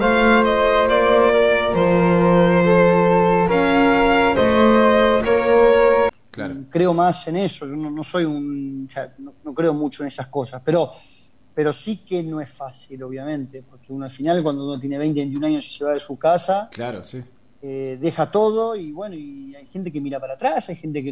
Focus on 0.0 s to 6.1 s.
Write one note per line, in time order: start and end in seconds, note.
0.00 0.87 A3
0.00 6.09 F4
0.00 1.31 C5
0.00 0.43 F5
0.44 0.87 D#5
0.87 1.74 A#3
0.87 1.74 D5
1.33 2.63 A#4
1.74 3.47 F3
1.74 3.48 C5
2.65 3.47 A4
3.47 4.35 C#4
3.47 4.34 A#4
3.47 4.36 F5
4.35 5.24 A3
4.35 5.22 C5
4.35 5.22 D#5
5.24 6.09 A#3
5.24 6.09 A#4
5.24 6.09 C#5